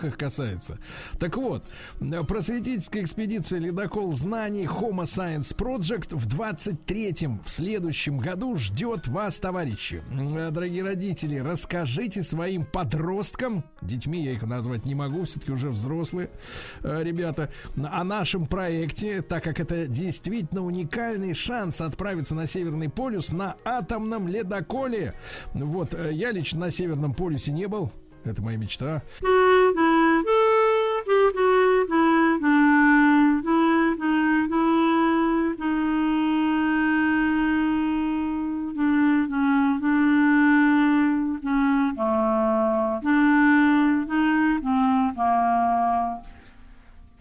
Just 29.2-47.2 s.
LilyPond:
\new Staff \with { instrumentName = "clarinet" } { \time 4/4 \tempo 4 = 113 fis'4 e'4 a'4. g'8 | fis'4 e'4 d'2 | e'4 dis'4 e'2 | dis'1~ |
dis'2 d'4 cis'4 | d'2. cis'4 | a2 d'2 | dis'4 c'4 ais2 | }